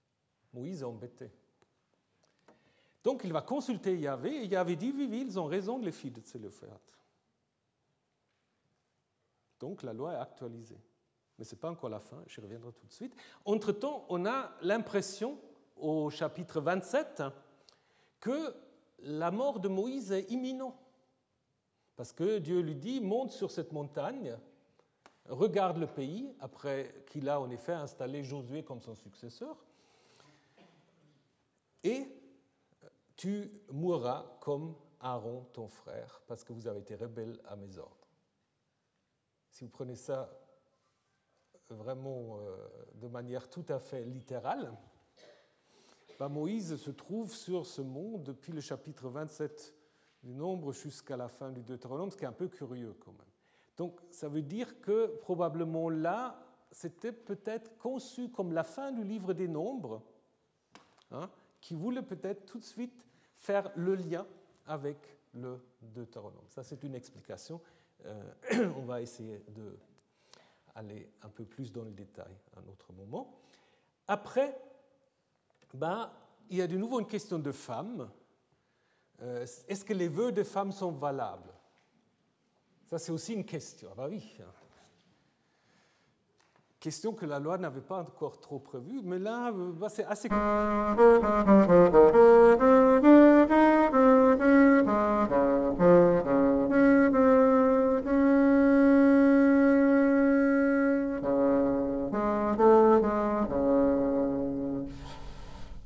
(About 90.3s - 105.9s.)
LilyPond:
\new Staff \with { instrumentName = "bassoon" } { \time 4/4 \tempo 4 = 132 gis4. ais8 gis8 g8 f8 dis8 | ais4 c'4 d'4 dis'4 | c'4 cis'4 gis4 cis4 | f4 cis4 cis'4 c'4~ |
c'4 cis'2.~ | cis'1 | cis2 gis4 a4 | gis4 cis2. | }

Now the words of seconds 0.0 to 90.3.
Moïse est embêté. Donc il va consulter Yahvé, et Yahvé dit, oui, oui, ils ont raison, les filles de Tséléophéat. Donc la loi est actualisée. Mais ce n'est pas encore la fin, j'y reviendrai tout de suite. Entre-temps, on a l'impression, au chapitre 27, que la mort de Moïse est imminente. Parce que Dieu lui dit, monte sur cette montagne, regarde le pays, après qu'il a en effet installé Josué comme son successeur, et tu mourras comme Aaron, ton frère, parce que vous avez été rebelle à mes ordres. Si vous prenez ça vraiment euh, de manière tout à fait littérale, bah, Moïse se trouve sur ce mont depuis le chapitre 27 du Nombre jusqu'à la fin du Deutéronome, ce qui est un peu curieux quand même. Donc ça veut dire que probablement là, c'était peut-être conçu comme la fin du livre des Nombres, hein, qui voulait peut-être tout de suite faire le lien avec le Deutéronome. Ça, c'est une explication. Euh, on va essayer d'aller un peu plus dans le détail à un autre moment. Après, ben, il y a de nouveau une question de femmes. Euh, est-ce que les vœux des femmes sont valables? Ça, c'est aussi une question. Ah bah oui. Question que la loi n'avait pas encore trop prévue, mais là, euh, bah, c'est assez